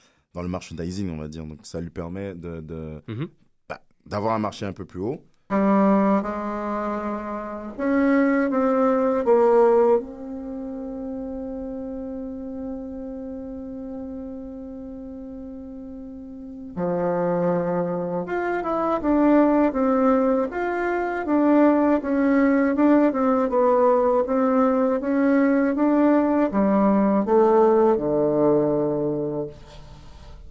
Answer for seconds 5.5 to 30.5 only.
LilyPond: \new Staff \with { instrumentName = "bassoon" } { \time 4/4 \tempo 4 = 80 g4 gis2 cis'4 | c'4 ais4 c'2~ | c'1~ | c'2. f4~ |
f4 f'8 e'8 d'4 c'4 | f'4 d'4 cis'4 d'8 c'8 | b4 c'4 cis'4 d'4 | g4 a4 d2 | }